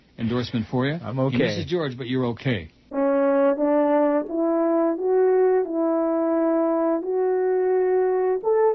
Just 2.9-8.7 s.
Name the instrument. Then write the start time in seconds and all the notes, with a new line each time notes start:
horn
2.91 C#4
3.56 D4
4.28 E4
4.97 F#4
5.64 E4
7.02 F#4
8.43 A4